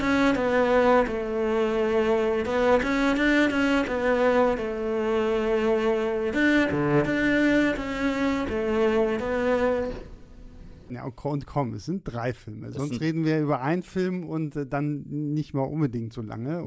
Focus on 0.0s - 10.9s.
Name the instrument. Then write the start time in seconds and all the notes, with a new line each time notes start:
cello
0.00 C#4
0.35 B3
1.07 A3
2.45 B3
2.82 C#4
3.16 D4
3.50 C#4
3.87 B3
4.57 A3
6.33 D4
6.71 D3
7.05 D4
7.76 C#4
8.49 A3
9.19 B3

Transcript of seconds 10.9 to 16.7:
Ja, und komm, es sind drei Filme. Das Sonst reden wir über einen Film und äh, dann nicht mal unbedingt so lange.